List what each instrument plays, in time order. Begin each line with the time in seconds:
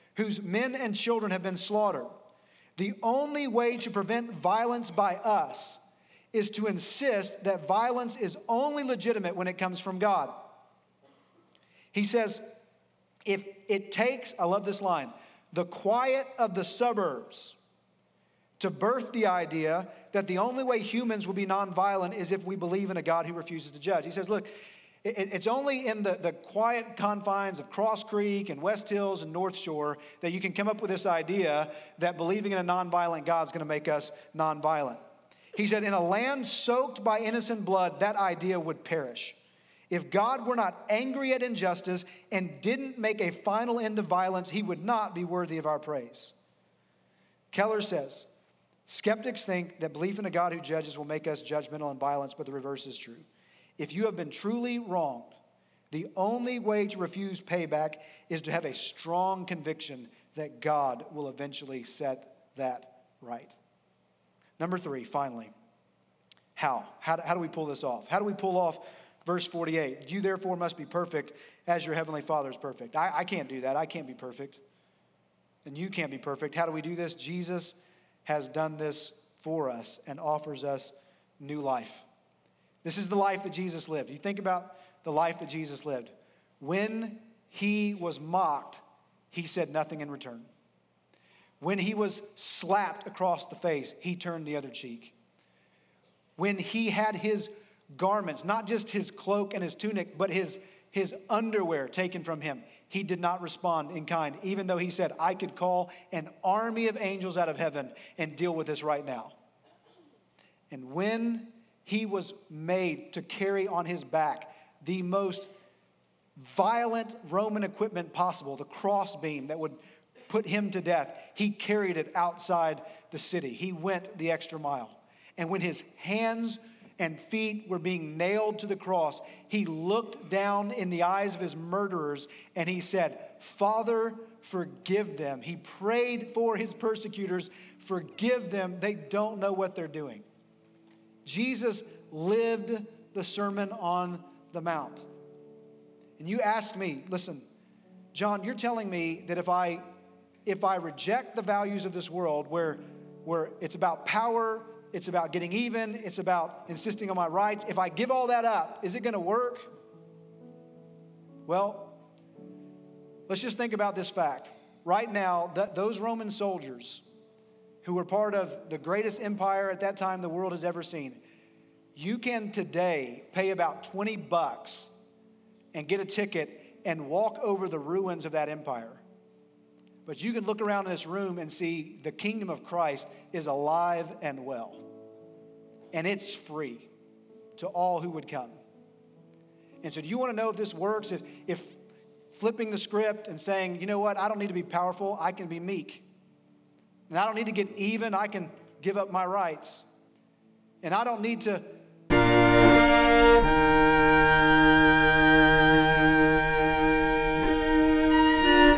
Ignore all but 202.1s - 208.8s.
202.10 cello A#2, viola D4, violin A#4 F5
202.75 cello A#3
203.42 cello D#3, viola D#4, violin G5
207.47 cello D#4
208.10 violin A#5
208.41 cello D4, viola F4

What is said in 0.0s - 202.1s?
whose men and children have been slaughtered. The only way to prevent violence by us is to insist that violence is only legitimate when it comes from God. He says, if it takes, I love this line, the quiet of the suburbs to birth the idea that the only way humans will be nonviolent is if we believe in a God who refuses to judge. He says, look, it's only in the, the quiet confines of Cross Creek and West Hills and North Shore that you can come up with this idea that believing in a nonviolent God is going to make us nonviolent. He said, in a land soaked by innocent blood, that idea would perish. If God were not angry at injustice and didn't make a final end of violence, he would not be worthy of our praise. Keller says, Skeptics think that belief in a God who judges will make us judgmental and violent, but the reverse is true. If you have been truly wronged, the only way to refuse payback is to have a strong conviction that God will eventually set that right. Number three, finally, how? How do, how do we pull this off? How do we pull off Verse 48 You therefore must be perfect as your heavenly Father is perfect. I, I can't do that. I can't be perfect. And you can't be perfect. How do we do this? Jesus has done this for us and offers us new life. This is the life that Jesus lived. You think about the life that Jesus lived. When he was mocked, he said nothing in return. When he was slapped across the face, he turned the other cheek. When he had his garments, not just his cloak and his tunic, but his, his underwear taken from him. He did not respond in kind, even though he said, I could call an army of angels out of heaven and deal with this right now. And when he was made to carry on his back the most violent Roman equipment possible, the crossbeam that would put him to death, he carried it outside the city. He went the extra mile. And when his hands and feet were being nailed to the cross, he looked down in the eyes of his murderers and he said, Father, forgive them. He prayed for his persecutors, forgive them. They don't know what they're doing. Jesus lived the Sermon on the Mount. And you ask me, listen, John, you're telling me that if I if I reject the values of this world where where it's about power it's about getting even, it's about insisting on my rights. If I give all that up, is it going to work? Well, let's just think about this fact. Right now, th- those Roman soldiers who were part of the greatest empire at that time the world has ever seen, you can today pay about 20 bucks and get a ticket and walk over the ruins of that empire. But you can look around in this room and see the kingdom of Christ is alive and well. And it's free to all who would come. And so, do you want to know if this works? If, if flipping the script and saying, you know what, I don't need to be powerful, I can be meek. And I don't need to get even, I can give up my rights. And I don't need to,